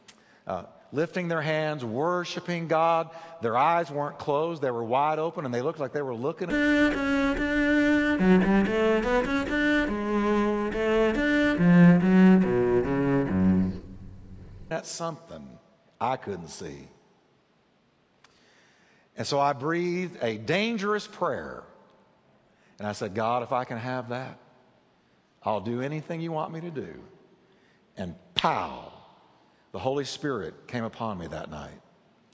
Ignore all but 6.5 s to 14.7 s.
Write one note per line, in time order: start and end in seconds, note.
6.50 6.92 D4
6.94 7.36 C#4
7.37 8.19 D4
8.19 8.40 F#3
8.44 8.65 G3
8.66 9.03 A3
9.03 9.24 B3
9.25 9.46 C#4
9.49 9.88 D4
9.88 10.72 G#3
10.73 11.15 A3
11.15 11.57 D4
11.58 12.00 F3
12.01 12.43 F#3
12.44 12.84 B2
12.84 13.26 C#3
13.29 13.71 F#2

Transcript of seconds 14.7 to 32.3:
at something I couldn't see. And so I breathed a dangerous prayer. And I said, God, if I can have that, I'll do anything you want me to do. And pow, the Holy Spirit came upon me that night.